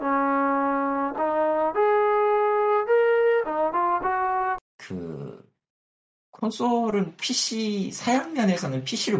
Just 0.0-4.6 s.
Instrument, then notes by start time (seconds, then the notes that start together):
trombone
0.00 C#4
1.18 D#4
1.74 G#4
2.86 A#4
3.45 D#4
3.72 F4
4.03 F#4